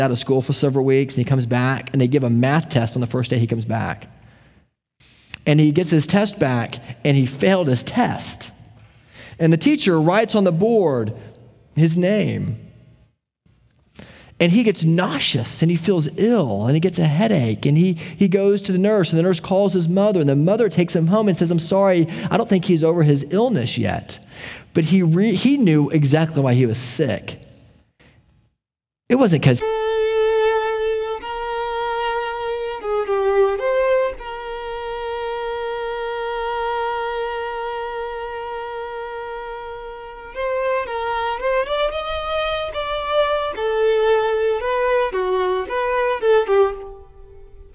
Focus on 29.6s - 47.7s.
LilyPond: \new Staff \with { instrumentName = "violin" } { \time 4/4 \tempo 4 = 112 a'2. ais'4~ | ais'2 gis'8 g'4 c''8~ | c''8 ais'2.~ ais'8~ | ais'1~ |
ais'1 | c''4 ais'4 c''8 d''8 dis''4~ | dis''8 d''4. a'2 | b'4 fis'4 b'4 a'8 g'8 | }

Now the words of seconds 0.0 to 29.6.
out of school for several weeks and he comes back and they give a math test on the first day he comes back. And he gets his test back and he failed his test. And the teacher writes on the board his name. And he gets nauseous and he feels ill and he gets a headache and he, he goes to the nurse and the nurse calls his mother and the mother takes him home and says, I'm sorry, I don't think he's over his illness yet. But he, re- he knew exactly why he was sick. It wasn't because